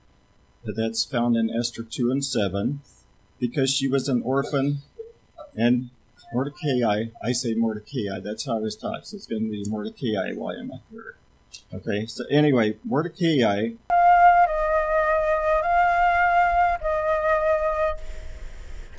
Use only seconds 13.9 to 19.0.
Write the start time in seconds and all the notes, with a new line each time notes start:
13.90 F5
14.46 D#5
15.62 F5
16.80 D#5